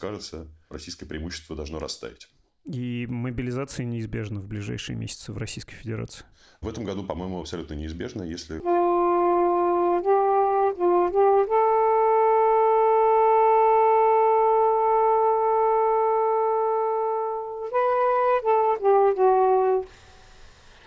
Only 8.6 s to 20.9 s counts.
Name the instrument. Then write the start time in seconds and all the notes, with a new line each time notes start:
saxophone
8.60 F4
10.01 G4
10.75 F4
11.10 G4
11.46 A4
17.71 B4
18.41 A4
18.79 G4
19.14 F#4